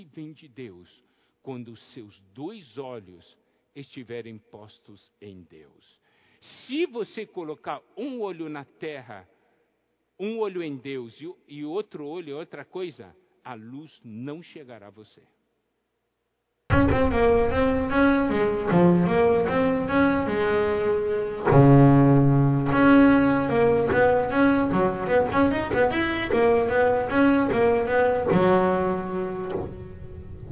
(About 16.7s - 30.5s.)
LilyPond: \new Staff \with { instrumentName = "double bass" } { \time 4/4 \tempo 4 = 150 cis'8 c'8 ais4 c'4 cis'4 | gis4 f4 ais4 c'4 | cis'4 gis2. | cis2. cis'4~ |
cis'4 ais4 b4 cis'4 | fis4 b8 cis'8 dis'8 b8 e'4 | ais4 b4 cis'4 ais4 | b4 fis2. | }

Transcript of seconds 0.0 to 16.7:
vem de Deus quando os seus dois olhos estiverem postos em Deus. Se você colocar um olho na terra, um olho em Deus e outro olho em outra coisa, a luz não chegará a você.